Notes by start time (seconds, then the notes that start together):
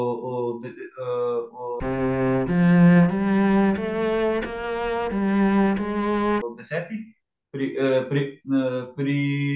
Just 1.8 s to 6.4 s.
1.81 C3
2.47 F3
3.09 G3
3.76 A3
4.45 A#3
5.11 G3
5.77 G#3